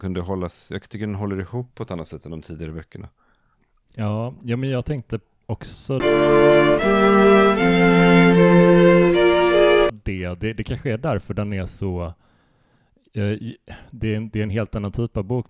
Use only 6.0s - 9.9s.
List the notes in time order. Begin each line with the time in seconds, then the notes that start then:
6.00 D3 A3 F4 D5
6.78 G3 A#3 G4 E5
7.55 F3 C4 A4 F5
8.34 F4 C5
9.12 A#3 A#4 D5
9.52 G#4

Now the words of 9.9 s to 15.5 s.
det. det. Det kanske är därför den är så det är, en, helt annan typ av bok,